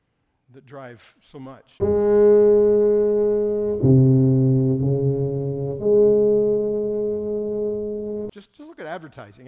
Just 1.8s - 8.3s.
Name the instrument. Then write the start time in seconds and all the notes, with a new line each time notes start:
tuba
1.80 G#3
3.82 C3
4.80 C#3
5.79 G#3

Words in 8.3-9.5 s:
Just, just look at advertising.